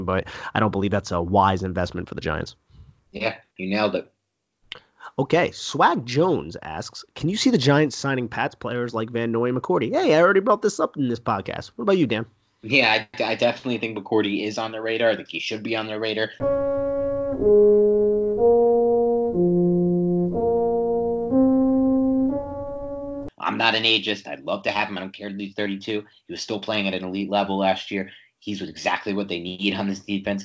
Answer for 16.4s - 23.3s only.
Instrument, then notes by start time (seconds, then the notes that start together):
tuba
16.40 C#4
17.40 G#3
18.37 A#3
19.33 F3
20.33 A#3
21.30 C4
22.28 C#4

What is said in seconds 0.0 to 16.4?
But I don't believe that's a wise investment for the Giants. Yeah, you nailed it. Okay, Swag Jones asks, can you see the Giants signing Pats players like Van Noy and McCourty? Hey, I already brought this up in this podcast. What about you, Dan? Yeah, I, I, definitely think McCourty is on the radar. I think he should be on the radar.